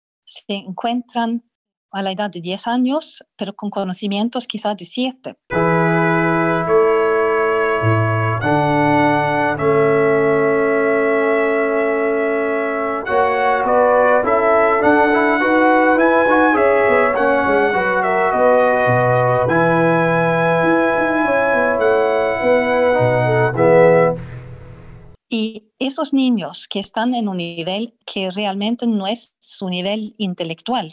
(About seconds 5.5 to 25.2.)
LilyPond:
<<
  \new Staff \with { instrumentName = "trumpet" } { \time 4/4 \tempo 4 = 103 b'2 cis''2~ | cis''4 fis''2 e''4~ | e''1~ | e''4 fis''4 d''4 e''4 |
fis''2 gis''4 e''4 | fis''4. e''8 dis''2 | gis''1 | fis''2. e''4 | }
  \new Staff \with { instrumentName = "horn" } { \time 4/4 gis'2 a'2~ | a'1~ | a'1~ | a'4 cis''4 b'4 a'4~ |
a'4 b'2 cis''4~ | cis''4 b'8 ais'8 b'2~ | b'2. cis''4~ | cis''4 b'4. a'8 gis'4 | }
  \new Staff \with { instrumentName = "trombone" } { \time 4/4 e'1~ | e'4 d'2 cis'4~ | cis'1~ | cis'4 fis'2 e'4 |
d'8 e'8 fis'4 e'8 fis'8 gis'4 | cis'4 fis'2. | e'1~ | e'2 dis'4 b4 | }
  \new Staff \with { instrumentName = "tuba" } { \time 4/4 e2 a2 | a,4 d2 a4~ | a1~ | a4 ais4 b4 cis'4 |
d'4 dis'4 e'8 dis'8 cis'8 b8 | ais8 gis8 fis4 b4 b,4 | e2 e'8 dis'8 cis'8 b8 | a4 b4 b,4 e4 | }
>>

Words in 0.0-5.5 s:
se encuentran a la edad de 10 años, pero con conocimientos quizás de 7.